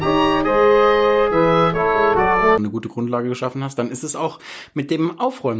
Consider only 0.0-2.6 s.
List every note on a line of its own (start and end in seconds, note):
0.00 0.46 D#4
0.00 0.44 G4
0.00 0.45 C#5
0.00 0.43 A#5
0.44 1.31 G#3
0.44 1.72 G#4
0.44 1.30 C5
0.44 1.30 D#5
1.30 1.73 E3
1.30 1.73 B4
1.30 1.73 E5
1.73 1.94 A3
1.73 2.15 E4
1.73 2.58 A4
1.73 2.16 C#5
1.94 2.15 G#3
2.15 2.58 F#3
2.15 2.36 F#4
2.15 2.58 D5
2.40 2.58 A3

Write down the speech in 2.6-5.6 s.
eine gute Grundlage geschaffen hast, dann ist es auch mit dem Aufräumen